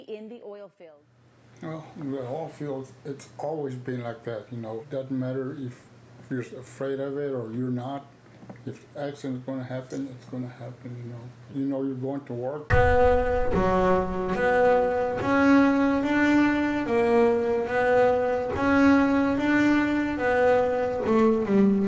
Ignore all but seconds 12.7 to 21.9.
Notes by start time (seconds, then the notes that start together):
12.70 B3
13.53 F#3
14.35 B3
15.21 C#4
16.03 D4
16.86 A#3
17.67 B3
18.56 C#4
19.37 D4
20.18 B3
21.06 A3
21.45 G3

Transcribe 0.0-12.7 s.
in the oil field. Well, in the oil field, it's always been like that. You know, doesn't matter if you're afraid of it or you're not. If accident's going to happen, it's going to happen. You know, you know you're going to work,